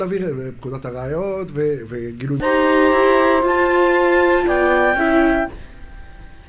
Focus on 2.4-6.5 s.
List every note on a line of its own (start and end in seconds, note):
2.40 2.91 D#4
2.40 3.41 G4
2.40 4.43 C5
2.40 3.42 A#5
2.91 3.42 E4
3.41 4.94 F4
3.41 4.44 F4
3.41 4.47 A5
4.45 4.94 B3
4.45 4.96 D5
4.45 5.49 G5
4.94 5.44 C#4
4.94 5.48 E4
4.94 5.48 E5